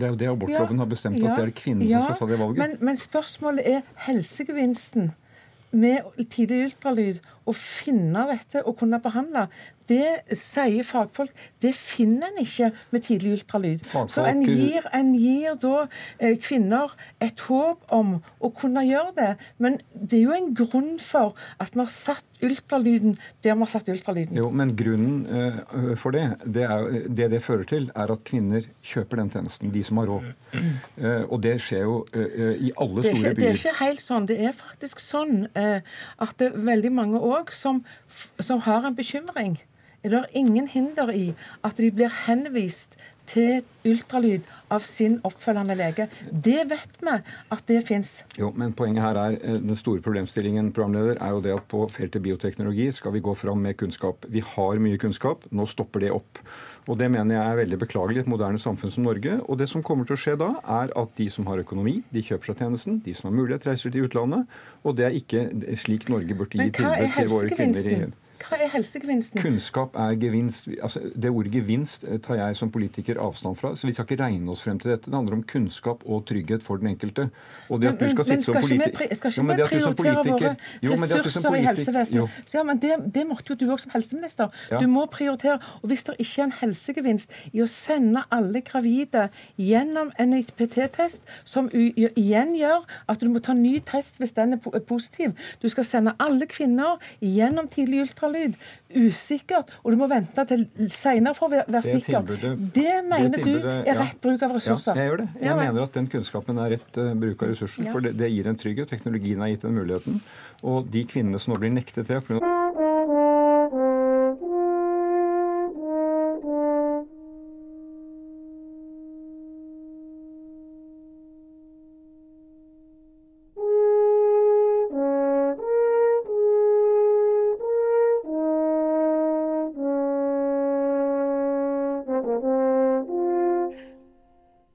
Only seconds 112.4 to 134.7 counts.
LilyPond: \new Staff \with { instrumentName = "horn" } { \time 4/4 \tempo 4 = 90 f'8 dis'8 d'4 c'4 f'4~ | f'4 dis'4 d'4 dis'4~ | dis'1~ | dis'1~ |
dis'8. gis'2 cis'4 ais'16~ | ais'8. gis'2 ais'4 dis'16~ | dis'2 cis'2~ | cis'4. c'16 ais16 c'4 f'4 | }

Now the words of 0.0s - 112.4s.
Det er jo det abortloven har bestemt, Ja, at det er kvinnen ja, som skal ta det valget. Men, men spørsmålet er helsegevinsten med tidlig ultralyd. Å finne dette og kunne behandle. Det sier fagfolk. Det finner en ikke med tidlig ultralyd. Fagfolk- Så en gir, en gir da eh, kvinner et håp om å kunne gjøre det. Men det er jo en grunn for at vi har satt ultralyden der vi har satt ultralyden. Jo, men grunnen eh, for det, det, er, det det fører til, er at kvinner kjøper den tjenesten. De som har råd. Eh, og det skjer jo eh, i alle store byer. det er ikke helt sånn. Det er faktisk sånn eh, at det veldig mange òg som, som har en bekymring. Er det ingen hinder i at de blir henvist til ultralyd av sin oppfølgende lege? Det vet vi at det fins. Jo, men poenget her er, eh, Den store problemstillingen programleder, er jo det at på feltet bioteknologi skal vi gå fram med kunnskap. Vi har mye kunnskap, nå stopper det opp. Og Det mener jeg er veldig beklagelig i et moderne samfunn som Norge. Og det som kommer til å skje da, er at de som har økonomi, de kjøper seg tjenesten. De som har mulighet, reiser til utlandet. Og det er ikke slik Norge burde gi tilbud til våre kvinner. i? Hva er helsegevinsten? Kunnskap er gevinst. Altså, det ordet gevinst eh, tar jeg som politiker avstand fra. Så vi skal ikke regne oss frem til dette. Det handler om kunnskap og trygghet for den enkelte. Og det at du Men, skal men sitte som ikke vi, skal ikke vi prioritere våre politiker- men ressurser i helsevesenet? Ja, men det, det måtte jo du òg som helseminister. Ja. Du må prioritere. Og hvis det ikke er en helsegevinst i å sende alle gravide gjennom en IPT-test, som igjen gjør at du må ta ny test hvis den er positiv Du skal sende alle kvinner gjennom tidlig ultralyd usikkert, og du må vente til senere for å være, Det sikker. tilbudet- det mener det du er ja. rett bruk av ressurser. Ja, jeg gjør det. Jeg Ja, mener at den kunnskapen er rett uh, bruk av ressurser. Ja. For det, det gir en trygghet. Teknologien har gitt den muligheten. Og de kvinnene som nå blir nektet det pga.